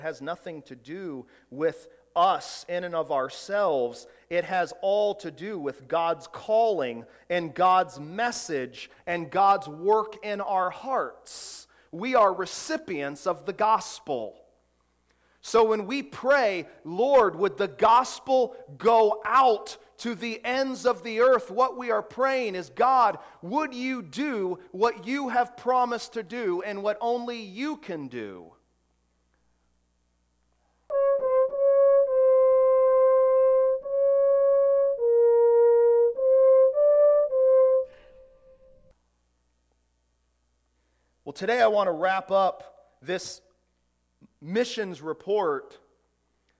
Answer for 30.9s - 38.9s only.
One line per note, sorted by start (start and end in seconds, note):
30.90 31.19 C#5
31.20 31.49 C5
31.49 32.07 C#5
32.07 33.81 C5
33.82 34.98 C#5
34.98 36.14 A#4
36.15 36.73 C5
36.73 37.29 D5
37.29 37.88 C5